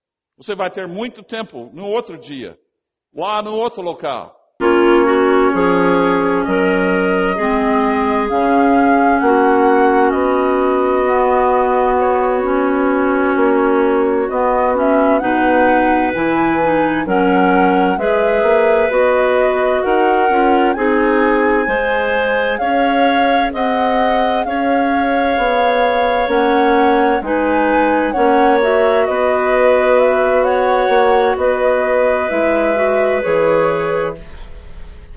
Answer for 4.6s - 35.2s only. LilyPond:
<<
  \new Staff \with { instrumentName = "flute" } { \time 4/4 \tempo 4 = 65 cis''2 dis''2 | f''4 fis''4 dis''2 | cis''2~ cis''8 dis''8 e''8 fis''8~ | fis''8 gis''4 fis''4 e''4 dis''8~ |
dis''8 fis''4 gis''2 f''8~ | f''8 fis''4 f''2 fis''8~ | fis''8 gis''4 fis''8 e''8 dis''4 e''8 | fis''4 dis''4 e''4 cis''4 | }
  \new Staff \with { instrumentName = "clarinet" } { \time 4/4 f'8 fis'8 gis'4 ais'4 gis'4~ | gis'4 fis'2.~ | fis'2.~ fis'8 b'8~ | b'4. ais'4 b'4.~ |
b'8 ais'4 gis'4 c''4 cis''8~ | cis''8 dis''4 cis''2~ cis''8~ | cis''8 b'4 cis''4 b'4. | cis''4 b'2. | }
  \new Staff \with { instrumentName = "clarinet" } { \time 4/4 cis'2. c'4 | cis'2. b4~ | b8 cis'2 b8 cis'8 dis'8~ | dis'8 e'8 dis'8 cis'4 gis'4 fis'8~ |
fis'4 f'8 dis'4 gis'4.~ | gis'2.~ gis'8 cis'8~ | cis'8 dis'4 cis'8 fis'2~ | fis'2 e'8 fis'8 gis'4 | }
  \new Staff \with { instrumentName = "bassoon" } { \time 4/4 ais4 f4 fis4 gis4 | cis4 ais4 b2~ | b4. ais4 b4 b,8~ | b,8 e4 fis4 gis8 ais8 b8~ |
b8 dis'8 cis'8 c'4 gis4 cis'8~ | cis'8 c'4 cis'4 b4 ais8~ | ais8 gis4 ais4 b4.~ | b8 ais8 b4 gis4 e4 | }
>>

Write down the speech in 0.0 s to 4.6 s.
Você vai ter muito tempo no outro dia, lá no outro local.